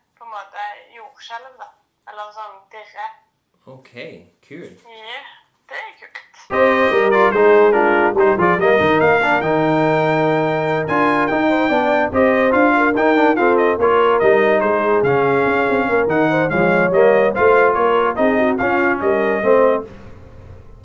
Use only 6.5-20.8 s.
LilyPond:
<<
  \new Staff \with { instrumentName = "trumpet" } { \time 4/4 \tempo 4 = 144 dis''4. d''8 c''4 ais'4 | c''8 d''8 dis''4 f''4 g''4~ | g''2~ g''8 gis''4 g''8~ | g''4. dis''4 f''4 g''8~ |
g''8 f''8 dis''8 cis''4 dis''4 c''8~ | c''8 f''2~ f''8 fis''4 | f''4 dis''4 f''4 cis''4 | dis''4 f''4 dis''2 | }
  \new Staff \with { instrumentName = "horn" } { \time 4/4 c''4 ais'4 gis'4 f'4 | g'8 gis'8 ais'2.~ | ais'1 | c''8 d''4 c''4. ais'4~ |
ais'8 a'4 ais'2 gis'8~ | gis'2~ gis'8 ais'4 c''8 | cis''2 c''4 ais'4 | gis'8 fis'8 f'4 ais'4 c''4 | }
  \new Staff \with { instrumentName = "trombone" } { \time 4/4 g'4. f'8 dis'4 d'4 | dis'8 f'8 ais8 dis'4 d'8 dis'4~ | dis'2~ dis'8 f'4 dis'8~ | dis'8 d'4 g'4 f'4 dis'8 |
d'8 c'4 f'4 dis'4.~ | dis'8 cis'2~ cis'8 dis'4 | gis4 ais4 f'2 | dis'4 cis'2 c'4 | }
  \new Staff \with { instrumentName = "tuba" } { \time 4/4 c'4 g4 gis2 | g8 f8 g8 dis8 ais4 dis4~ | dis2~ dis8 d'4 dis'8~ | dis'8 b4 c'4 d'4 dis'8~ |
dis'8 f'4 ais4 g4 gis8~ | gis8 cis4 cis'8 c'8 ais8 dis4 | f4 g4 a4 ais4 | c'4 cis'4 g4 a4 | }
>>